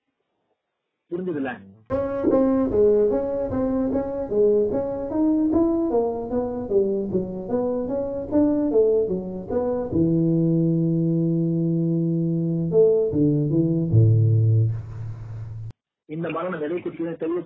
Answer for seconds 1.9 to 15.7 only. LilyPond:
\new Staff \with { instrumentName = "tuba" } { \time 4/4 \tempo 4 = 150 cis'4 c'4 gis4 cis'4 | c'4 cis'4 gis4 cis'4 | dis'4 e'4 ais4 b4 | g4 fis4 b4 cis'4 |
d'4 a4 fis4 b4 | e1~ | e2. a4 | d4 e4 a,2 | }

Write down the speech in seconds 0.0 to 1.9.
புரிஞ்சுதுல்ல?